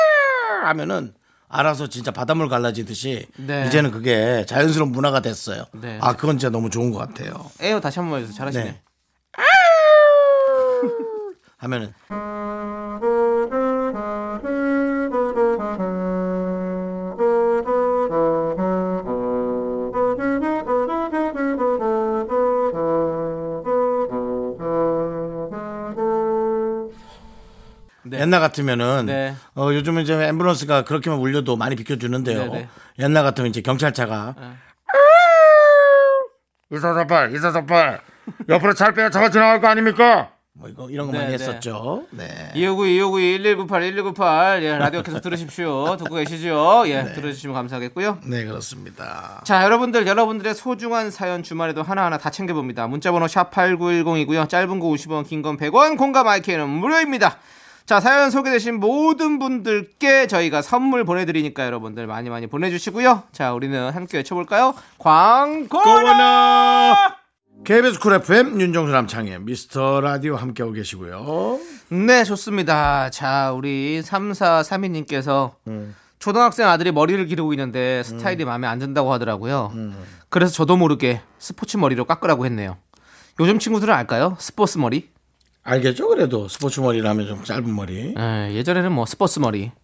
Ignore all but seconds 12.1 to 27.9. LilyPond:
\new Staff \with { instrumentName = "bassoon" } { \time 4/4 \tempo 4 = 130 gis2 ais4 c'4 | gis4 cis'4. b8 ais8 gis8 | fis2. ais4 | b4 e4 fis4 b,4~ |
b,4 b8 cis'8 dis'8 b8 e'8 dis'8 | cis'8 b8 a4 b4 e4~ | e4 b4 b,4 e4~ | e4 gis4 a2 | }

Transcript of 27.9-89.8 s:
네. 옛날 같으면은 네. 어 요즘은 이제 앰뷸런스가 그렇게만 울려도 많이 비켜주는데요. 네, 네. 옛날 같으면 이제 경찰차가 네. 이사사팔 이사사팔 옆으로 잘 빼야 차가 지나갈 거 아닙니까? 뭐 이거 이런 거 네, 많이 네. 했었죠. 네. 259, 259, 1198, 1198. 예, 라디오 계속 들으십시오. 듣고 계시죠? 예, 네. 들어주시면 감사하겠고요. 네 그렇습니다. 자, 여러분들, 여러분들의 소중한 사연 주말에도 하나하나 다 챙겨 봅니다. 문자 번호 샵 8910이고요. 짧은 거 50원, 긴 건 100원, 콩과 my K는 무료입니다. 자, 사연 소개되신 모든 분들께 저희가 선물 보내드리니까 여러분들 많이 많이 보내주시고요. 자, 우리는 함께 외쳐볼까요? 광고나! KBS Cool FM 윤정수 남창희의 미스터 라디오 함께하고 계시고요. 네, 좋습니다. 자, 우리 3432님께서 초등학생 아들이 머리를 기르고 있는데 스타일이 마음에 안 든다고 하더라고요. 그래서 저도 모르게 스포츠 머리로 깎으라고 했네요. 요즘 친구들은 알까요? 스포츠 머리? 알겠죠? 그래도 스포츠 머리를 하면 좀 짧은 머리. 예, 예전에는 뭐 스포츠 머리.